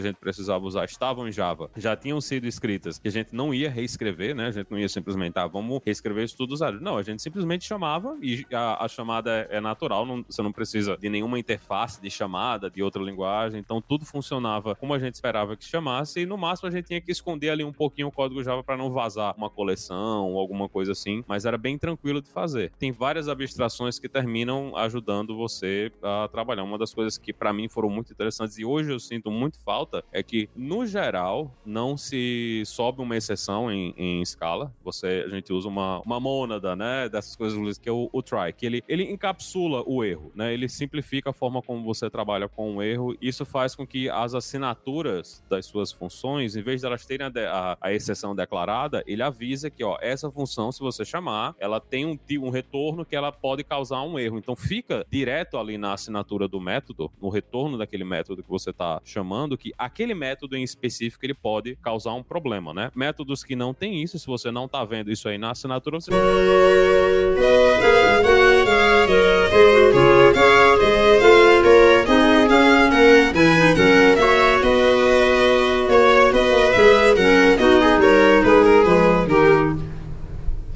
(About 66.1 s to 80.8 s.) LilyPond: <<
  \new Staff \with { instrumentName = "violin" } { \time 4/4 \tempo 4 = 141 cis''2. dis''4 | f''4 fis''4 f''4 dis''4~ | dis''4 cis''4 f''4 dis''4 | f''4 cis''4 dis''4 f''4 |
fis''4 gis''4 fis''4 e''4 | dis''2. cis''4 | dis''4 e''4 fis''4 dis''4 | cis''4 b'8 ais'8 b'4 ais'4 | }
  \new Staff \with { instrumentName = "viola" } { \time 4/4 ais'2. b'4~ | b'4 cis''2. | c''4 gis'4 cis''4 c''4~ | c''4 ais'4 gis'2 |
ais'4 b'4 ais'4 cis''4 | b'2. cis''4 | b'2 ais'4 fis'8 gis'8 | ais'4 gis'2 g'4 | }
  \new Staff \with { instrumentName = "clarinet" } { \time 4/4 fis'1 | gis'4 fis'4 gis'4 ais'4 | gis'8 fis'8 f'4 gis'2 | f'2 dis'4 cis'4~ |
cis'4 e'8 dis'8 cis'4 fis'4~ | fis'1~ | fis'4 gis'4 cis'4 dis'4~ | dis'2 gis4 dis'4 | }
  \new Staff \with { instrumentName = "tuba" } { \time 4/4 fis2. b4 | ais8 gis8 ais4 gis4 fis4 | gis4 cis4 cis'4 gis4 | a4 ais4 c'4 cis'4 |
ais4 e4 fis4 ais4 | b2. ais4 | b8 ais8 gis4 fis4 b4 | g4 gis4 f4 dis4 | }
>>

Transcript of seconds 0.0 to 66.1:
gente precisava usar estavam em Java, já tinham sido escritas, que a gente não ia reescrever, né? A gente não ia simplesmente, ah, vamos reescrever isso tudo usado. Não, a gente simplesmente chamava e a, a chamada é, é natural, não, você não precisa de nenhuma interface de chamada de outra linguagem, então tudo funcionava como a gente esperava que chamasse e no máximo a gente tinha que esconder ali um pouquinho o código Java para não vazar uma coleção ou alguma coisa assim, mas era bem tranquilo de fazer. Tem várias abstrações que terminam ajudando você a trabalhar. Uma das coisas que para mim foram muito interessantes e hoje eu sinto muito falta é que no geral não se sobe uma exceção em, em escala. Você a gente usa uma, uma mônada, né, dessas coisas que é o, o try, que ele ele encapsula o erro, né? Ele simplifica a forma como você trabalha com o erro. Isso faz com que as assinaturas das suas funções, em vez de elas terem a, a, a exceção declarada, ele avisa que, ó, essa função, se você chamar, ela tem um, um retorno que ela pode causar um erro. Então fica direto ali na assinatura do método, no retorno daquele método que você está chamando, que aquele método em específico ele pode causar um problema, né? Métodos que não tem isso, se você não está vendo isso aí na assinatura, você